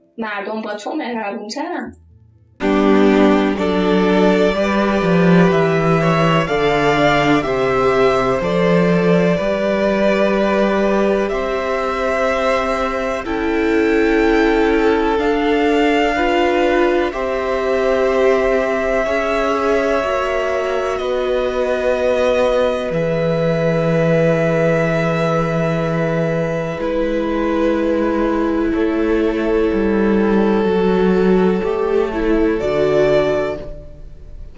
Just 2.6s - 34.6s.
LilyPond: <<
  \new Staff \with { instrumentName = "violin" } { \time 4/4 \tempo 4 = 62 g'4 d''2 e''4 | f''4 e''4 d''2~ | d''4 e''2 g''4~ | g''4 f''2 e''4~ |
e''2. dis''4~ | dis''4 e''2.~ | e''4 b'2 cis''4~ | cis''2. d''4 | }
  \new Staff \with { instrumentName = "violin" } { \time 4/4 d'4 a'4 b'4. cis''8 | d''4 c''2 b'4~ | b'4 c''2 a'4~ | a'2 b'4 c''4~ |
c''4 cis''2 b'4~ | b'1~ | b'2. a'4~ | a'1 | }
  \new Staff \with { instrumentName = "viola" } { \time 4/4 b4 d'4 g'2 | a'8 d'8 g'4 a'4 g'4~ | g'2. e'4~ | e'4 d'4 f'4 g'4~ |
g'4 gis'4 fis'2~ | fis'4 gis'2.~ | gis'4 e'2.~ | e'4 fis'4 g'8 e'8 fis'4 | }
  \new Staff \with { instrumentName = "cello" } { \time 4/4 g4 fis4 g8 f8 e4 | d4 c4 f4 g4~ | g4 c'2 cis'4~ | cis'4 d'2 c'4~ |
c'4 cis'4 ais4 b4~ | b4 e2.~ | e4 gis2 a4 | g4 fis4 a4 d4 | }
>>